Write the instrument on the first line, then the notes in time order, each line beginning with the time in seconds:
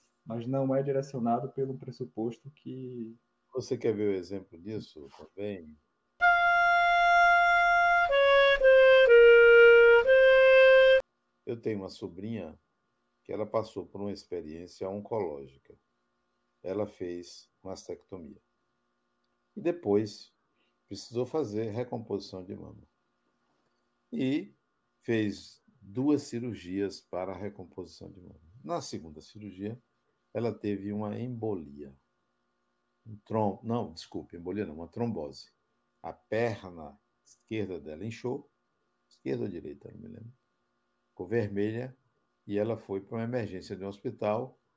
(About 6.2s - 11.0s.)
clarinet
6.20 F5
8.09 C#5
8.60 C5
9.07 A#4
10.04 C5